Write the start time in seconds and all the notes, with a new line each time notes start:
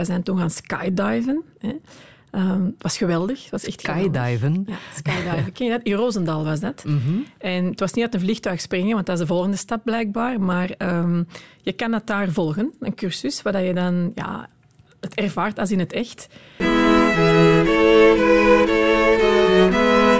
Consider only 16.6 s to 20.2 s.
16.60 G#3 B3 E4 E5
17.14 E3 E4 G#4
17.65 A3 A4 C#5
18.14 G#3 B4
18.66 A3 A4 C#5
19.18 G#3 F#4 D#5
19.46 F#3
19.69 G#3 B3 B4 E5